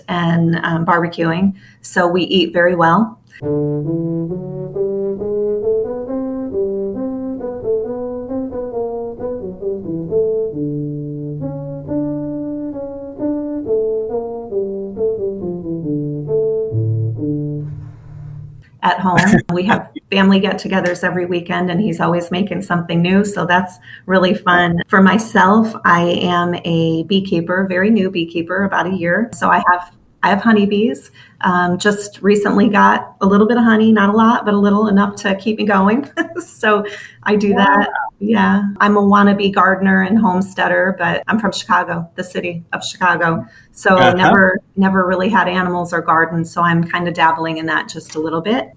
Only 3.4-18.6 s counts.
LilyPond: \new Staff \with { instrumentName = "tuba" } { \time 4/4 \tempo 4 = 135 d4 e4 fis4 g4 | gis4 a8 b8 c'4 g4 | c'4 b8 a8 b4 c'8 b8 | ais4 b8 fis8 g8 e8 a4 |
d2 cis'4 d'4~ | d'4 cis'4 d'4 a4 | ais4 g4 a8 g8 f8 e8 | d4 a4 a,4 d4 | }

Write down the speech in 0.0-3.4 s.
and um, barbecuing. So we eat very well